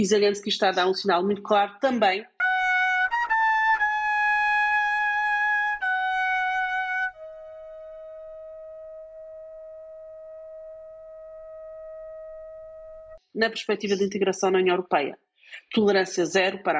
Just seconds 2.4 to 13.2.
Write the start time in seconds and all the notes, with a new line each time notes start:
2.40 F#5
3.10 A#5
3.29 A5
3.79 G#5
5.80 F#5
7.12 D#5